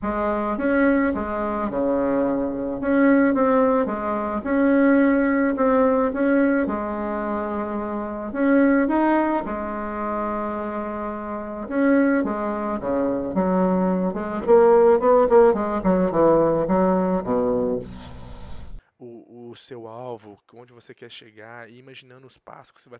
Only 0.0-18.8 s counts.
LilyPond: \new Staff \with { instrumentName = "bassoon" } { \time 4/4 \tempo 4 = 108 gis4 cis'4 gis4 cis4~ | cis4 cis'4 c'4 gis4 | cis'2 c'4 cis'4 | gis2. cis'4 |
dis'4 gis2.~ | gis4 cis'4 gis4 cis4 | fis4. gis8 ais4 b8 ais8 | gis8 fis8 e4 fis4 b,4 | }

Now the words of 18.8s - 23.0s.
o, o seu alvo, onde você quer chegar, e imaginando os passos que você vai